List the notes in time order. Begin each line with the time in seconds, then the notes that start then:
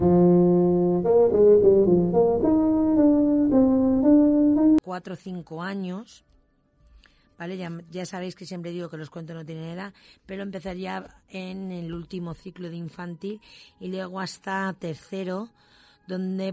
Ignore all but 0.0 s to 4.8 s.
0.00 F3
1.03 A#3
1.32 G#3
1.62 G3
1.86 F3
2.13 A#3
2.43 D#4
2.96 D4
3.51 C4
4.02 D4
4.56 D#4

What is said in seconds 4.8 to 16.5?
cuatro o cinco años, ¿vale? Ya, sabéis que siempre digo que los cuentos no tienen edad, pero empezaría en el último ciclo de infantil y luego hasta tercero, donde,